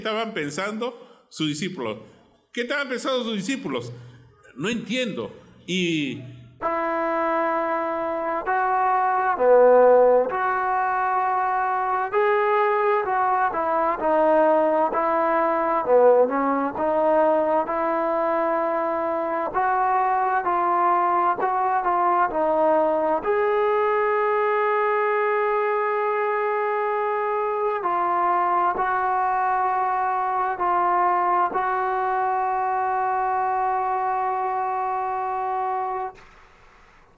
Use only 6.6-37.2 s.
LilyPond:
\new Staff \with { instrumentName = "trombone" } { \time 4/4 \tempo 4 = 65 e'2 fis'4 b4 | fis'2 gis'4 fis'8 e'8 | dis'4 e'4 b8 cis'8 dis'4 | e'2 fis'4 f'4 |
fis'8 f'8 dis'4 gis'2~ | gis'2. f'4 | fis'2 f'4 fis'4~ | fis'1 | }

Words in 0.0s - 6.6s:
estaban pensando sus discípulos. ¿Qué estaban pensando sus discípulos? no entiendo. Y